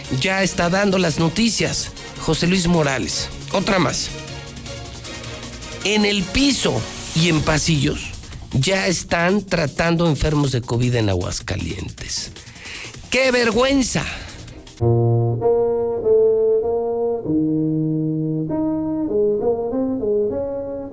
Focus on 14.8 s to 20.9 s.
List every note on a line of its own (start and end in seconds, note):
14.80 15.38 A#2
15.40 16.01 A#3
16.03 16.62 A3
16.62 17.23 A#3
17.25 18.47 D#3
18.49 19.08 D#4
19.08 19.39 G#3
19.40 19.71 A#3
19.71 20.00 C4
20.00 20.30 G#3
20.30 20.91 C#4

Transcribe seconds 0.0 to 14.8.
Ya está dando las noticias. José Luis Morales. Otra más. En el piso y en pasillos ya están tratando enfermos de COVID en Aguascalientes. ¡Qué vergüenza!